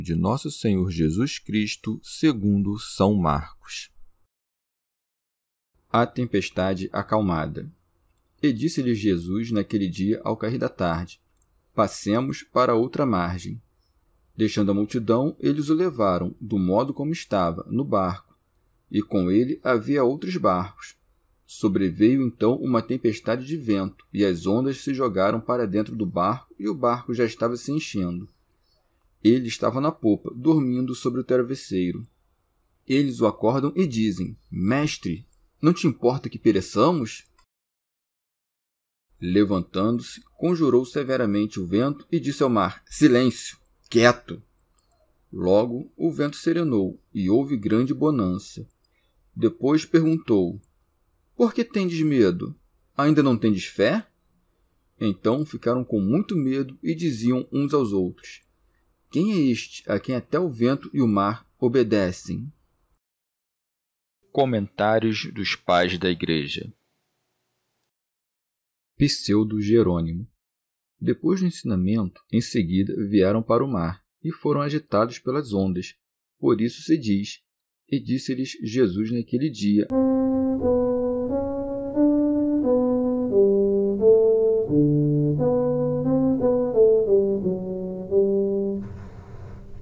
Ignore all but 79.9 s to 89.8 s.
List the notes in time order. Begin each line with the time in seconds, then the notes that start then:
79.90 C4
80.61 B3
81.29 C#4
81.94 D4
82.63 B3
83.30 G3
83.99 A3
84.68 D3
85.38 B3
86.04 C4
86.40 B3
86.73 A3
87.06 G3
87.42 F#3
88.09 G3